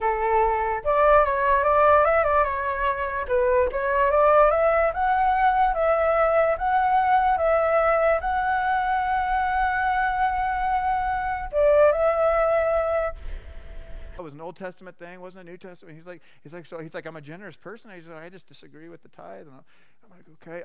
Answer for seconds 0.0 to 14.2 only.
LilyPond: \new Staff \with { instrumentName = "flute" } { \time 4/4 \tempo 4 = 146 a'2 d''4 cis''4 | d''4 e''8 d''8 cis''2 | b'4 cis''4 d''4 e''4 | fis''2 e''2 |
fis''2 e''2 | fis''1~ | fis''1 | d''4 e''2. | }